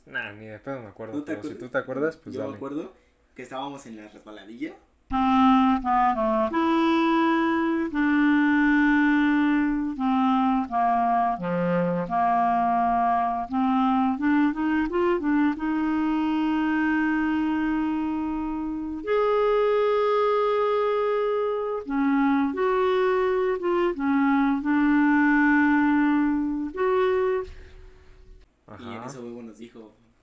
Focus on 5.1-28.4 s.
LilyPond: \new Staff \with { instrumentName = "clarinet" } { \time 4/4 \tempo 4 = 86 c'4 b8 a8 e'2 | d'2. c'4 | ais4 f4 ais2 | c'4 d'8 dis'8 f'8 d'8 dis'4~ |
dis'1 | gis'1 | cis'4 fis'4. f'8 cis'4 | d'2. fis'4 | }